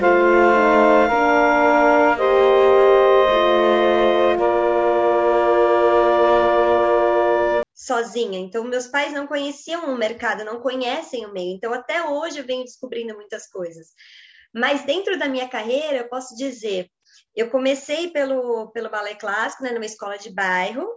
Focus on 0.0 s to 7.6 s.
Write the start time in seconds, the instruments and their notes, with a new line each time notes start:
0.00 cello A3, horn F4, saxophone C5, clarinet F5
0.54 horn D#4
1.07 cello A#3, horn D4, saxophone A#4
2.17 horn G4, saxophone C5, clarinet D#5
3.28 cello A3, horn F4
4.37 cello A#3, saxophone A#4, clarinet D5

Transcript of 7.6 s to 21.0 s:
sozinha. Então, meus pais não conheciam o mercado, não conhecem o meio. Então, até hoje eu venho descobrindo muitas coisas. Mas dentro da minha carreira, eu posso dizer, eu comecei pelo, pelo balé clássico, né, numa escola de bairro.